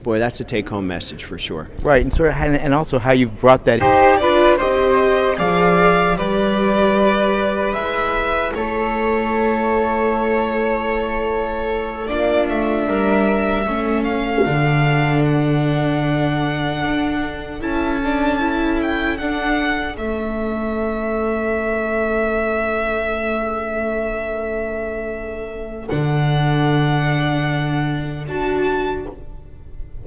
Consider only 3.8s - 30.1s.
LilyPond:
<<
  \new Staff \with { instrumentName = "violin" } { \time 4/4 \tempo 4 = 76 c''8 d''8 dis''4 f''4 d''4~ | d''4 e''4 cis''2~ | cis''2~ cis''8 d''8 e''4~ | e''4 f''4. fis''4.~ |
fis''4. a''4. g''8 fis''8~ | fis''8 e''2.~ e''8~ | e''1 | fis''2. a''4 | }
  \new Staff \with { instrumentName = "flute" } { \time 4/4 g'8 b'8 c''4 d''4 b'4~ | b'2 a'2~ | a'2~ a'8 f'4 ais'8~ | ais'8 a'2.~ a'8~ |
a'1~ | a'1~ | a'1~ | a'1 | }
  \new Staff \with { instrumentName = "viola" } { \time 4/4 dis'8 f'8 g'4 gis'4 g'4~ | g'4 e'2.~ | e'2~ e'8 d'4.~ | d'8 cis'4 d'2~ d'8~ |
d'4. e'8 d'8 e'4 d'8~ | d'8 cis'2.~ cis'8~ | cis'1 | d'2. fis'4 | }
  \new Staff \with { instrumentName = "double bass" } { \time 4/4 dis'8 d'8 c'4 f4 g4~ | g4 gis4 a2~ | a2~ a8 ais8 a8 g8~ | g8 a4 d2~ d8~ |
d8 d'4 cis'2 d'8~ | d'8 a2.~ a8~ | a1 | d2. d'4 | }
>>